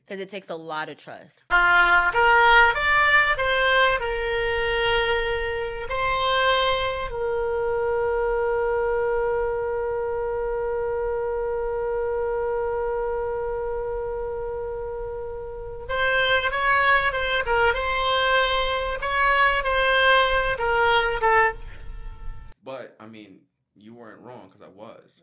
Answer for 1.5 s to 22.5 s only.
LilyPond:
\new Staff \with { instrumentName = "oboe" } { \time 4/4 \tempo 4 = 96 f'4 ais'4 d''4 c''4 | ais'2. c''4~ | c''4 ais'2.~ | ais'1~ |
ais'1~ | ais'2. c''4 | cis''4 c''8 ais'8 c''2 | cis''4 c''4. ais'4 a'8 | }